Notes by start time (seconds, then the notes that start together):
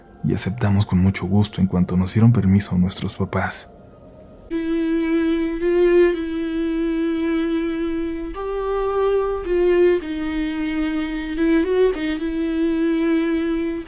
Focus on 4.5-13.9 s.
4.51 E4
5.60 F4
6.13 E4
8.34 G4
9.45 F4
10.01 D#4
11.37 E4
11.64 F#4
11.94 D#4
12.19 E4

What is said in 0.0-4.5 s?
y aceptamos con mucho gusto en cuanto nos dieron permiso nuestros papás.